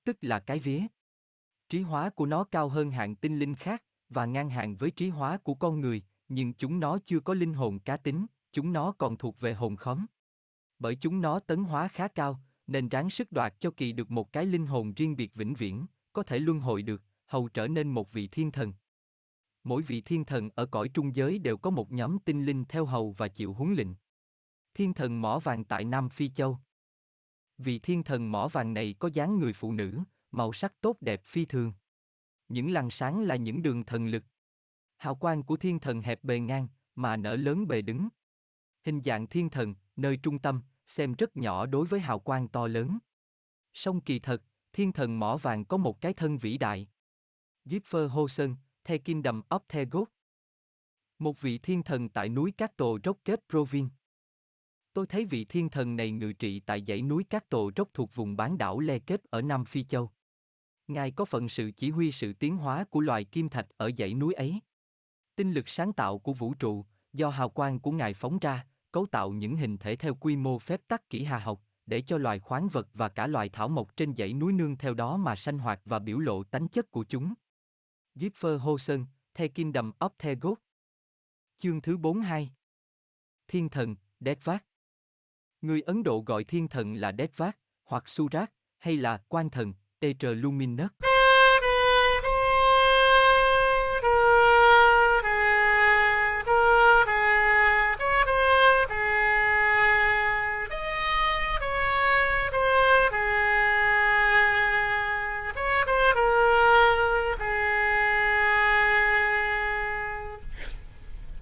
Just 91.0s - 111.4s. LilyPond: \new Staff \with { instrumentName = "oboe" } { \time 4/4 \tempo 4 = 99 c''4 b'4 c''2~ | c''4 ais'2 gis'4~ | gis'4 ais'4 gis'4. cis''8 | c''4 gis'2. |
dis''4. cis''4. c''4 | gis'1 | cis''8 c''8 ais'2 gis'4~ | gis'1 | }